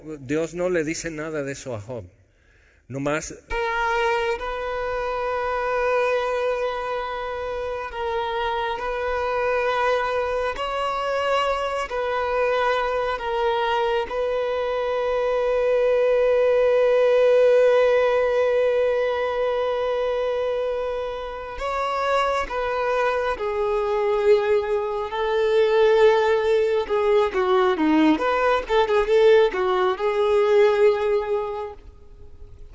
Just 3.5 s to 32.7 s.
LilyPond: \new Staff \with { instrumentName = "violin" } { \time 4/4 \tempo 4 = 68 ais'4 b'2.~ | b'4 ais'4 b'2 | cis''4. b'4. ais'4 | b'1~ |
b'1~ | b'8 cis''4 b'4 gis'4.~ | gis'8 a'2 gis'8 fis'8 dis'8 | b'8 a'16 gis'16 a'8 fis'8 gis'2 | }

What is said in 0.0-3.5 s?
Dios no le dice nada de eso a Job. Nomás